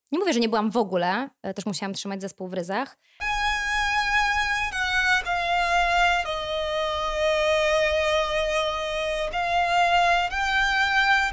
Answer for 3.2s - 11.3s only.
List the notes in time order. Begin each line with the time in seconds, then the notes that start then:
3.20 G#5
4.72 F#5
5.25 F5
6.25 D#5
9.32 F5
10.30 G5